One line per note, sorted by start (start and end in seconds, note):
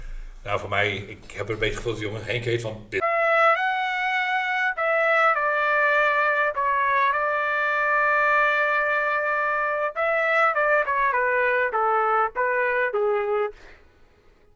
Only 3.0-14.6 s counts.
3.00 3.56 E5
3.56 4.74 F#5
4.76 5.35 E5
5.35 6.53 D5
6.55 7.12 C#5
7.12 9.95 D5
9.95 10.54 E5
10.54 10.84 D5
10.86 11.12 C#5
11.12 11.71 B4
11.72 12.32 A4
12.35 12.93 B4
12.93 13.52 G#4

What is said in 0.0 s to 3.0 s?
Nou, voor mij, ik heb er een beetje gevoeld dat die jongen keek van, dit